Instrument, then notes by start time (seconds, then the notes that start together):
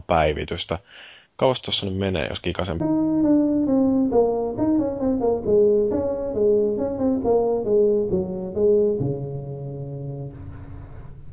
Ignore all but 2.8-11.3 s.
tuba
2.80 D#4
3.23 D4
3.66 C4
4.11 A#3
4.57 D#4
4.78 C#4
4.99 C4
5.20 A#3
5.46 G#3
5.91 C#4
6.34 G#3
6.77 C#4
6.98 C4
7.24 A#3
7.64 G#3
8.10 F#3
8.54 G#3
8.99 C#3